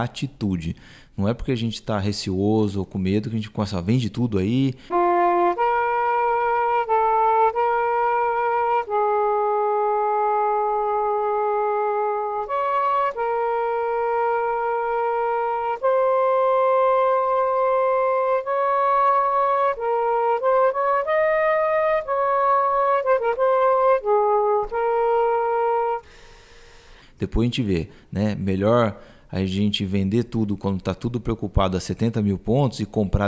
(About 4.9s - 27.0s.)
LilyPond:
\new Staff \with { instrumentName = "saxophone" } { \time 4/4 \tempo 4 = 91 f'4 ais'2 a'4 | ais'2 gis'2~ | gis'2.~ gis'8 cis''8~ | cis''8 ais'2.~ ais'8~ |
ais'8 c''2.~ c''8~ | c''8 cis''2 ais'4 c''8 | cis''8 dis''4. cis''4. c''16 ais'16 | c''4 gis'4 ais'2 | }